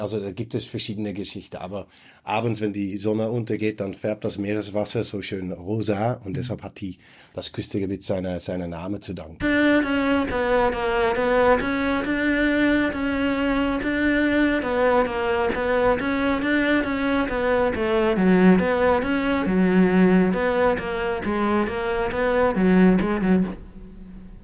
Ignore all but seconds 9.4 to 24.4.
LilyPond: \new Staff \with { instrumentName = "cello" } { \time 4/4 \tempo 4 = 137 d'4 cis'4 b4 ais4 | b4 cis'4 d'2 | cis'2 d'2 | b4 ais4 b4 cis'4 |
d'4 cis'4 b4 a4 | fis4 b4 cis'4 fis4~ | fis4 b4 ais4 gis4 | ais4 b4 fis4 gis8 fis8 | }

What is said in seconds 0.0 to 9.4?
Also da gibt es verschiedene Geschichten. Aber abends, wenn die Sonne untergeht, dann färbt das Meereswasser so schön rosa. Und deshalb hat die, das Küstengebiet seine, seine Name zu danken.